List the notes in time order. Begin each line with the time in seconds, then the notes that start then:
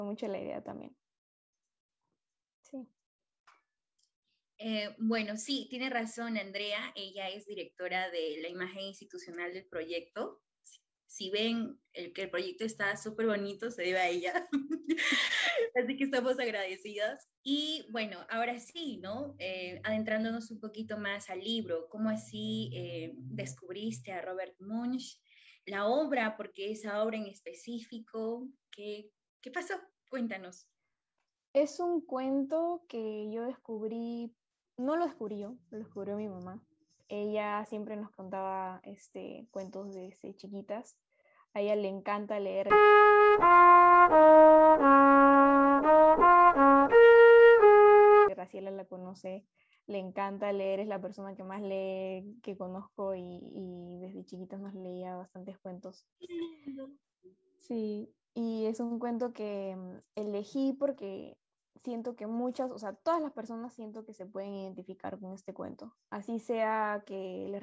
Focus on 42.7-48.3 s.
42.70 G#4
43.41 F4
44.10 D#4
44.79 C#4
45.82 D#4
46.20 F4
46.55 C#4
46.91 A#4
47.60 G#4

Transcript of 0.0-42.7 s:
mucho la idea también. Sí. Eh, bueno, sí, tiene razón Andrea. Ella es directora de la imagen institucional del proyecto si ven el, que el proyecto está súper bonito, se debe a ella. Así que estamos agradecidas. Y bueno, ahora sí, ¿no? Eh, adentrándonos un poquito más al libro, ¿cómo así eh, descubriste a Robert Munch? La obra, porque esa obra en específico, ¿qué, ¿qué pasó? Cuéntanos. Es un cuento que yo descubrí, no lo descubrí yo, lo descubrió mi mamá. Ella siempre nos contaba este, cuentos desde chiquitas. A ella le encanta leer,